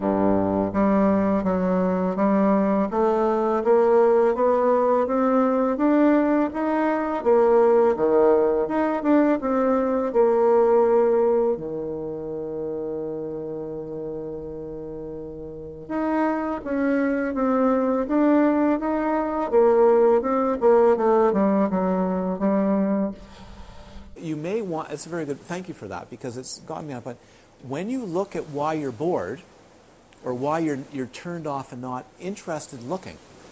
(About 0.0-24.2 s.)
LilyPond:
\new Staff \with { instrumentName = "bassoon" } { \time 4/4 \tempo 4 = 83 g,4 g4 fis4 g4 | a4 ais4 b4 c'4 | d'4 dis'4 ais4 dis4 | dis'8 d'8 c'4 ais2 |
dis1~ | dis2 dis'4 cis'4 | c'4 d'4 dis'4 ais4 | c'8 ais8 a8 g8 fis4 g4 | }